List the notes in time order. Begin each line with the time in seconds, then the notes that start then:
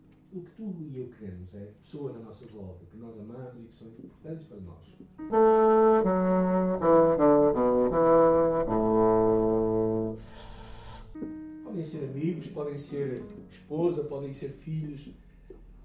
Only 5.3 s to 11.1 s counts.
5.30 A3
6.03 F#3
6.80 E3
7.16 D3
7.52 B2
7.90 E3
8.66 A2